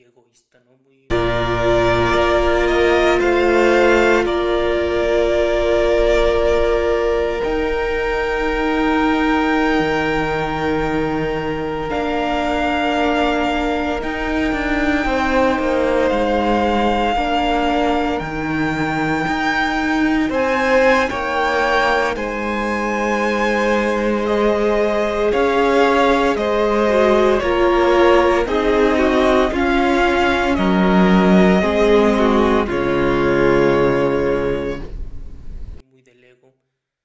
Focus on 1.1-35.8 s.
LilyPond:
<<
  \new Staff \with { instrumentName = "violin" } { \time 4/4 \tempo 4 = 57 d''4. dis''8 f''4 d''4~ | d''2 g''2~ | g''2~ g''16 f''4.~ f''16~ | f''16 g''2 f''4.~ f''16~ |
f''16 g''2 gis''8. g''4 | gis''2 dis''4 f''4 | dis''4 cis''4 dis''4 f''4 | dis''2 cis''2 | }
  \new Staff \with { instrumentName = "violin" } { \time 4/4 ais'2 c''4 ais'4~ | ais'1~ | ais'1~ | ais'4~ ais'16 c''2 ais'8.~ |
ais'2~ ais'16 c''8. cis''4 | c''2. cis''4 | c''4 ais'4 gis'8 fis'8 f'4 | ais'4 gis'8 fis'8 f'2 | }
  \new Staff \with { instrumentName = "viola" } { \time 4/4 f'1~ | f'2 dis'2~ | dis'2~ dis'16 d'4.~ d'16~ | d'16 dis'2. d'8.~ |
d'16 dis'2.~ dis'8.~ | dis'2 gis'2~ | gis'8 fis'8 f'4 dis'4 cis'4~ | cis'4 c'4 gis2 | }
  \new Staff \with { instrumentName = "cello" } { \time 4/4 ais,4 ais4 a4 ais4~ | ais2 dis'2~ | dis'16 dis2 ais4.~ ais16~ | ais16 dis'8 d'8 c'8 ais8 gis4 ais8.~ |
ais16 dis4 dis'4 c'8. ais4 | gis2. cis'4 | gis4 ais4 c'4 cis'4 | fis4 gis4 cis2 | }
>>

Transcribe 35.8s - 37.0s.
muy del ego